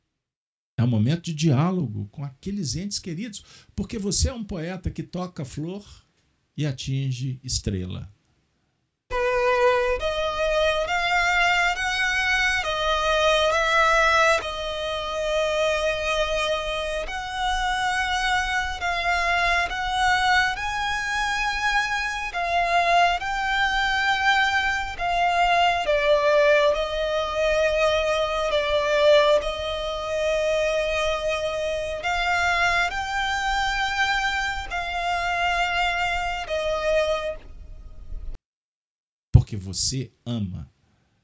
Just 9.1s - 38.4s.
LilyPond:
\new Staff \with { instrumentName = "violin" } { \time 4/4 \tempo 4 = 68 b'4 dis''4 f''4 fis''4 | dis''4 e''4 dis''2~ | dis''4 fis''2 f''4 | fis''4 gis''2 f''4 |
g''2 f''4 d''4 | dis''2 d''4 dis''4~ | dis''2 f''4 g''4~ | g''4 f''2 dis''4 | }